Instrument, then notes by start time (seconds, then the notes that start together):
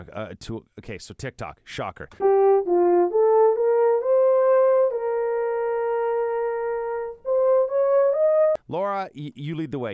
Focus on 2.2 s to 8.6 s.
horn
2.20 G4
2.65 F4
3.10 A4
3.56 A#4
4.01 C5
4.91 A#4
7.24 C5
7.68 C#5
8.13 D#5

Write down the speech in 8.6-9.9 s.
Laura, y- you lead the way.